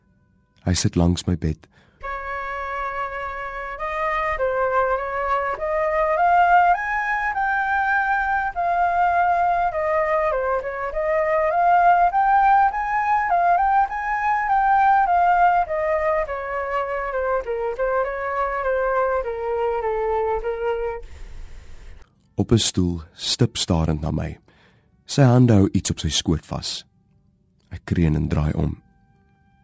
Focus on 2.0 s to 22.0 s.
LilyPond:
\new Staff \with { instrumentName = "flute" } { \time 4/4 \tempo 4 = 101 cis''2. dis''4 | c''4 cis''4 dis''4 f''4 | gis''4 g''2 f''4~ | f''4 dis''4 c''8 cis''8 dis''4 |
f''4 g''4 gis''4 f''8 g''8 | gis''4 g''4 f''4 dis''4 | cis''4. c''8 ais'8 c''8 cis''4 | c''4 ais'4 a'4 ais'4 | }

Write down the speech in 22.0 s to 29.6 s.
op 'n stoel, stip starend na my. Sy hande hou iets op sy skoot vas. Ek kreun en draai om.